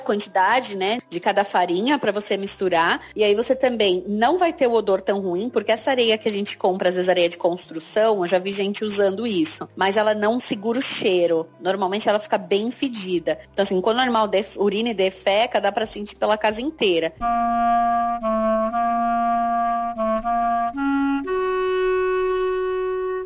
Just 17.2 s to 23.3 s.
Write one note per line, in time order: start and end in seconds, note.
17.20 18.21 A#3
18.21 18.71 A3
18.71 19.95 A#3
19.95 20.21 A3
20.22 20.72 A#3
20.73 21.23 C#4
21.24 23.25 F#4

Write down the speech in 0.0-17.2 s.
a quantidade, né, de cada farinha para você misturar e aí você também não vai ter o odor tão ruim, porque essa areia que a gente compra, às vezes areia de construção, eu já vi gente usando isso, mas ela não segura o cheiro. Normalmente ela fica bem fedida. Então assim, quando o animal def, urina e defeca, dá para sentir pela casa inteira.